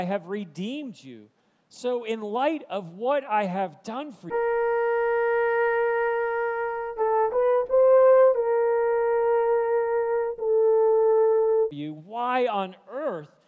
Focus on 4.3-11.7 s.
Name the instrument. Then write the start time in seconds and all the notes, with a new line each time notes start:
horn
4.30 A#4
6.97 A4
7.32 B4
7.69 C5
8.34 A#4
10.38 A4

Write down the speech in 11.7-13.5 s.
you, why on earth